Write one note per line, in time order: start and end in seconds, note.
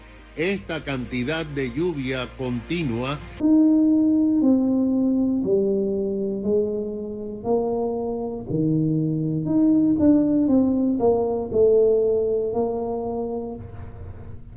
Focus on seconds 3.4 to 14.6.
3.40 4.41 D#4
4.41 5.42 C4
5.43 6.42 G3
6.42 7.44 G#3
7.44 8.45 A#3
8.49 9.45 D#3
9.45 9.95 D#4
9.99 10.47 D4
10.47 10.98 C4
10.99 11.50 A#3
11.52 12.53 A3
12.53 13.55 A#3